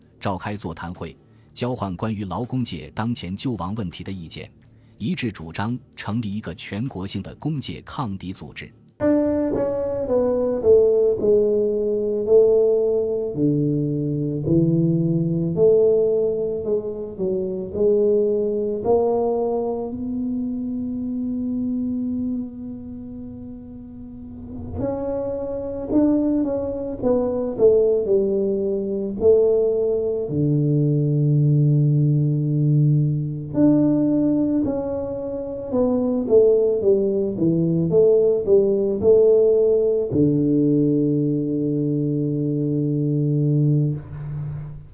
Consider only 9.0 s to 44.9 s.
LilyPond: \new Staff \with { instrumentName = "tuba" } { \time 4/4 \tempo 4 = 55 d'8 cis'8 b8 a8 gis4 a4 | d4 e4 a4 gis8 fis8 | gis4 ais4 b2~ | b2~ b8 cis'4 d'8 |
cis'8 b8 a8 g4 a4 d8~ | d2~ d8 d'4 cis'8~ | cis'8 b8 a8 g8 e8 a8 g8 a8~ | a8 d2.~ d8 | }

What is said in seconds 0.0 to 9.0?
召开座谈会，交换关于劳工界当前救亡问题的意见，一致主张成立一个全国性的工界抗敌组织。